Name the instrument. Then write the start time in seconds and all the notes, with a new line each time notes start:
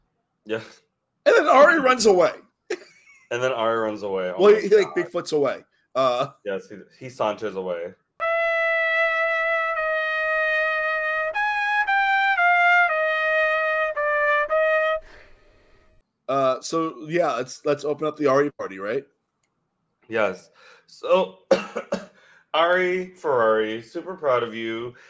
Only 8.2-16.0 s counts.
trumpet
8.20 E5
9.75 D#5
11.33 G#5
11.87 G5
12.36 F5
12.88 D#5
13.95 D5
14.49 D#5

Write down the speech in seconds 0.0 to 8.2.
Yeah. And then Ari runs away. And then Ari runs away. Oh well, he, like Bigfoot's away. Uh, yes, he, he saunters away.